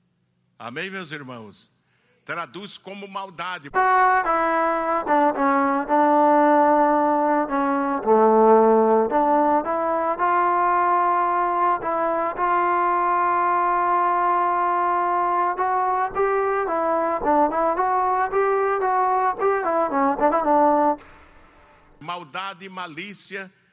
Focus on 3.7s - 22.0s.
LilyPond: \new Staff \with { instrumentName = "trombone" } { \time 4/4 \tempo 4 = 111 fis'4 e'4. d'8 cis'4 | d'2. cis'4 | a2 d'4 e'4 | f'2. e'4 |
f'1~ | f'2 fis'4 g'4 | e'4 d'8 e'8 fis'4 g'4 | fis'4 g'8 e'8 cis'8 d'16 e'16 d'4 | }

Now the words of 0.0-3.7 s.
Amém, meus irmãos? Traduz como maldade.